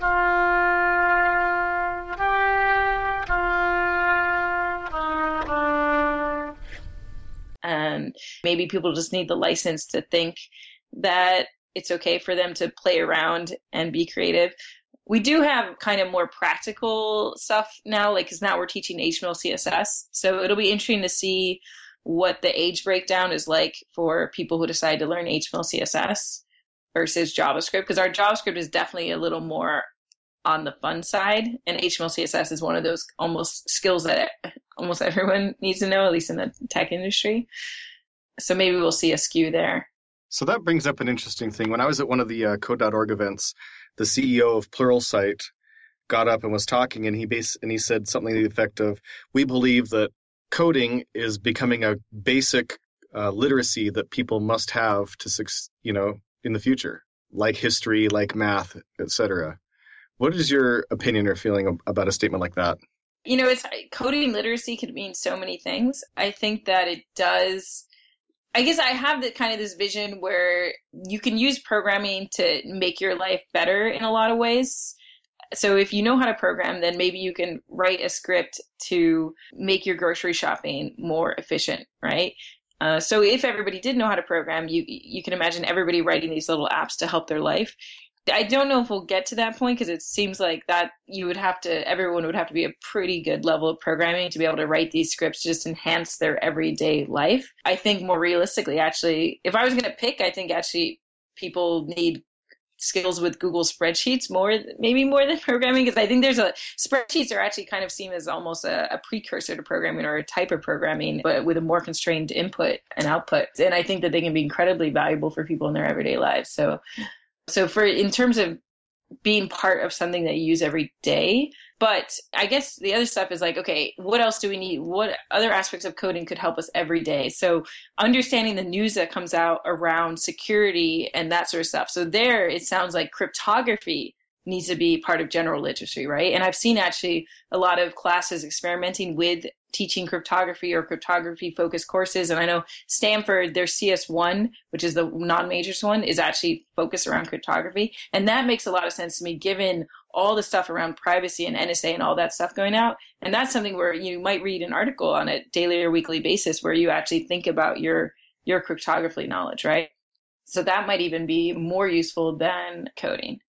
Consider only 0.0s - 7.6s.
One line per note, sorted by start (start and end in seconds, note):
0.00 2.17 F4
2.17 3.26 G4
3.28 4.90 F4
4.90 5.45 D#4
5.45 6.55 D4